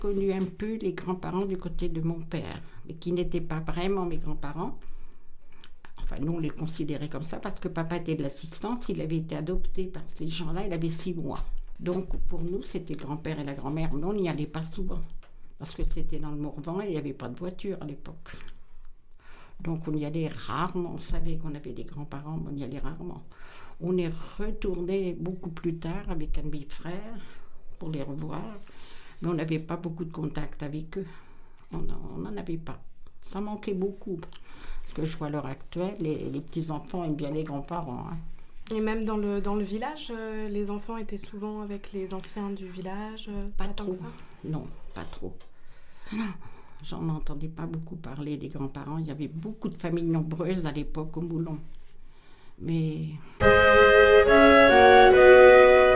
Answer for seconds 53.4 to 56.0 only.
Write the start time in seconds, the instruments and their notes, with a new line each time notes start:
53.40 double bass G#3, viola G#4, clarinet C5, flute D#5
54.26 double bass C#4, clarinet C#5, flute E5
54.68 double bass A#3, viola F#4, flute F#5
55.11 double bass B3, clarinet B4, flute D#5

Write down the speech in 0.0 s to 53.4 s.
connu un peu les grands-parents du côté de mon père, mais qui n'étaient pas vraiment mes grands-parents. Enfin, nous, on les considérait comme ça parce que papa était de l'assistance, il avait été adopté par ces gens-là, il avait six mois. Donc, pour nous, c'était grand-père et la grand-mère, mais on n'y allait pas souvent. Parce que c'était dans le Morvan et il n'y avait pas de voiture à l'époque. Donc on y allait rarement. On savait qu'on avait des grands-parents, mais on y allait rarement. On est retourné beaucoup plus tard avec un de mes frères pour les revoir, mais on n'avait pas beaucoup de contact avec eux. On n'en avait pas. Ça manquait beaucoup. Parce que je vois à l'heure actuelle, les, les petits-enfants aiment bien les grands-parents. hein. Et même dans le, dans le village, euh, les enfants étaient souvent avec les anciens du village euh, Pas tant que trop. ça? Non, pas trop. J'en entendais pas beaucoup parler des grands-parents. Il y avait beaucoup de familles nombreuses à l'époque au Moulon. Mais